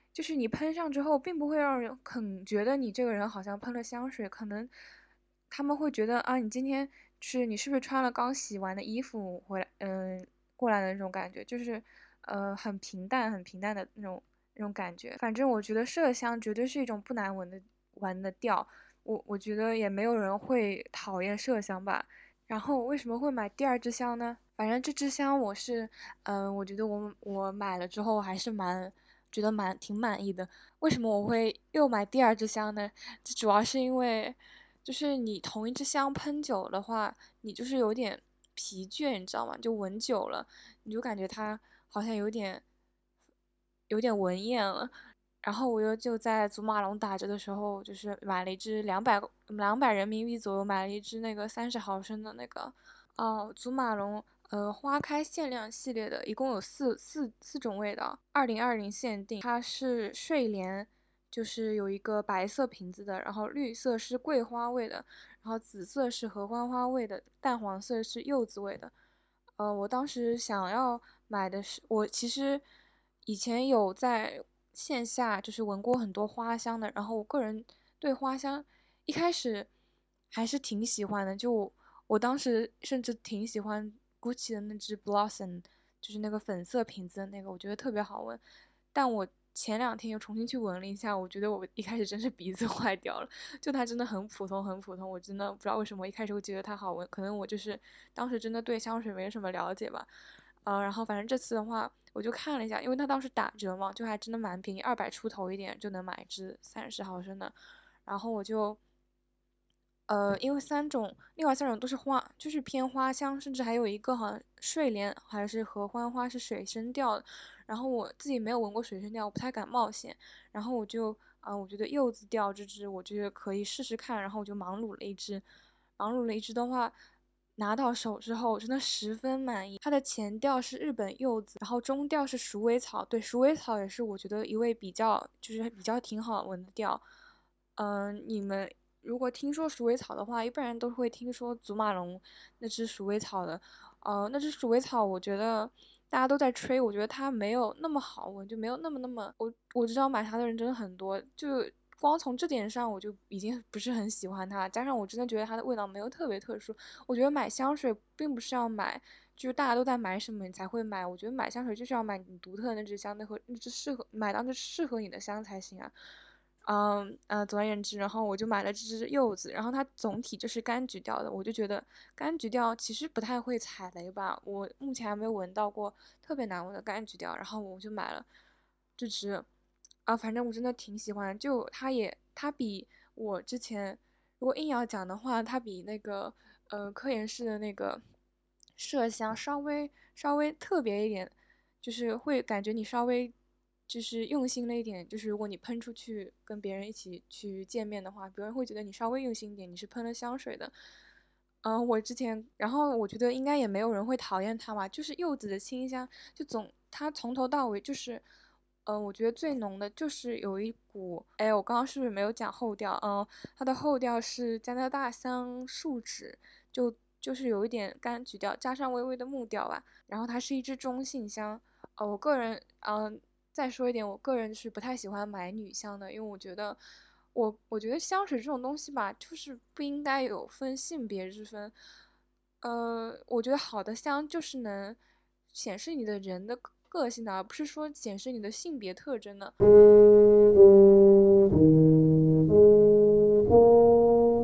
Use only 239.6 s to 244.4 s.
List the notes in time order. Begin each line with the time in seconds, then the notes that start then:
239.60 G#3
240.54 G3
241.51 D#3
242.48 G#3
243.49 A#3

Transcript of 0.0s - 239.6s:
就是你喷上之后，并不会让人很觉得你这个人好像喷了香水，可能他们会觉得啊，你今天是你是不是穿了刚洗完的衣服回来，嗯，过来的那种感觉，就是。呃，很平淡、很平淡的那种那种感觉。反正我觉得麝香绝对是一种不难闻的闻的调。我我觉得也没有人会讨厌麝香吧。然后为什么会买第二支香呢？反正这支香我是，嗯，我觉得我我买了之后还是蛮觉得蛮挺满意的。为什么我会又买第二支香呢？这主要是因为，就是你同一支香喷久的话，你就是有点疲倦，你知道吗？就闻久了，你就感觉它。好像有点，有点闻厌了。然后我又就在祖马龙打折的时候，就是买了一支两百两百人民币左右，买了一支那个三十毫升的那个，哦，祖马龙呃花开限量系列的，一共有四四四种味道，二零二零限定。它是睡莲，就是有一个白色瓶子的，然后绿色是桂花味的，然后紫色是合欢花味的，淡黄色是柚子味的。呃，我当时想要买的是，我其实以前有在线下就是闻过很多花香的，然后我个人对花香一开始还是挺喜欢的，就我当时甚至挺喜欢 Gucci 的那支 Blossom，就是那个粉色瓶子的那个，我觉得特别好闻。但我前两天又重新去闻了一下，我觉得我一开始真是鼻子 坏掉了，就它真的很普通，很普通。我真的不知道为什么一开始会觉得它好闻，可能我就是当时真的对香水没什么了解吧。呃，然后反正这次的话，我就看了一下，因为它当时打折嘛，就还真的蛮便宜，二百出头一点就能买一支三十毫升的。然后我就。呃，因为三种，另外三种都是花，就是偏花香，甚至还有一个好像睡莲还是合欢花是水生调的。然后我自己没有闻过水生调，我不太敢冒险。然后我就，啊，我觉得柚子调这支，我觉得可以试试看。然后我就盲卤了一支，盲卤了一支的话，拿到手之后真的十分满意。它的前调是日本柚子，然后中调是鼠尾草，对，鼠尾草也是我觉得一味比较就是比较挺好闻的调。嗯，你们。如果听说鼠尾草的话，一般人都会听说祖马龙那只鼠尾草的。呃，那只鼠尾草，我觉得大家都在吹，我觉得它没有那么好闻，就没有那么那么。我我知道买它的人真的很多，就光从这点上我就已经不是很喜欢它。加上我真的觉得它的味道没有特别特殊。我觉得买香水并不是要买，就是大家都在买什么你才会买。我觉得买香水就是要买你独特的那支香，那和那支适合买到那适合你的香才行啊。嗯呃，总而言之，然后我就买了这支柚子，然后它总体就是柑橘调的，我就觉得柑橘调其实不太会踩雷吧，我目前还没有闻到过特别难闻的柑橘调，然后我就买了这支，啊，反正我真的挺喜欢，就它也它比我之前如果硬要讲的话，它比那个呃科颜氏的那个麝香稍微稍微特别一点，就是会感觉你稍微。就是用心了一点，就是如果你喷出去跟别人一起去见面的话，别人会觉得你稍微用心一点，你是喷了香水的。嗯，我之前，然后我觉得应该也没有人会讨厌它吧，就是柚子的清香，就总它从头到尾就是，嗯，我觉得最浓的就是有一股，哎，我刚刚是不是没有讲后调？嗯，它的后调是加拿大香树脂，就就是有一点柑橘调，加上微微的木调吧。然后它是一支中性香，呃，我个人，嗯。再说一点，我个人是不太喜欢买女香的，因为我觉得，我我觉得香水这种东西吧，就是不应该有分性别之分。呃，我觉得好的香就是能显示你的人的个性的，而不是说显示你的性别特征的。